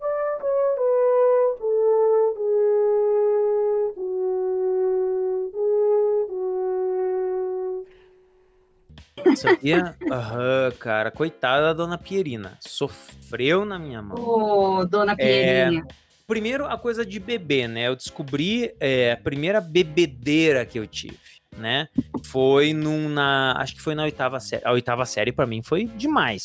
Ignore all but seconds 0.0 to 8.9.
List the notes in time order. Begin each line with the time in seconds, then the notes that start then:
0.00 D5
0.40 C#5
0.77 B4
1.60 A4
2.35 G#4
3.96 F#4
5.53 G#4
6.28 F#4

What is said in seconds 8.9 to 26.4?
Sabia? Aham, uhum, cara, coitada da dona Pierina. Sofreu na minha mão. Ô, oh, dona Pierinha. É, Primeiro, a coisa de beber, né? Eu descobri é, a primeira bebedeira que eu tive, né? Foi num, na. Acho que foi na oitava série. A oitava série, para mim, foi demais.